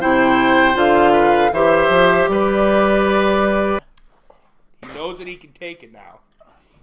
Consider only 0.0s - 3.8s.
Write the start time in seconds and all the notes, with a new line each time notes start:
0.00 C3 E4 C5 G5
0.73 D3 F4 F5
1.12 B4
1.52 E3 G4 C5 E5
1.89 F3
2.27 G3 B4 D5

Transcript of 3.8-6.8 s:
He knows that he can take it now.